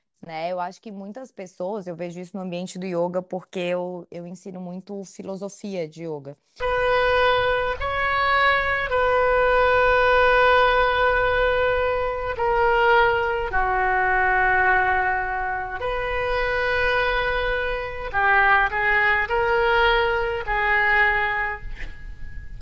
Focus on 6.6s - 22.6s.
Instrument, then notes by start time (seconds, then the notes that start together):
oboe
6.60 B4
7.80 C#5
8.90 B4
12.36 A#4
13.51 F#4
15.79 B4
18.12 G4
18.70 G#4
19.28 A#4
20.46 G#4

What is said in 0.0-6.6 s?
né? Eu acho que muitas pessoas, eu vejo isso no ambiente do yoga, porque eu, eu ensino muito filosofia de yoga.